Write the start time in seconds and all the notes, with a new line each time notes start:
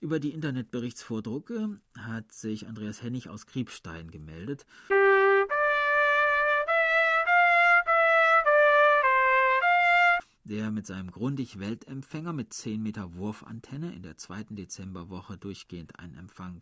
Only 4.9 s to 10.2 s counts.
4.90 G4
5.50 D5
6.66 E5
7.26 F5
7.86 E5
8.44 D5
9.03 C5
9.61 F5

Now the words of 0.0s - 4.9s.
Über die Internetberichtsvordrucke hat sich Andreas Hennig aus Kriebstein gemeldet,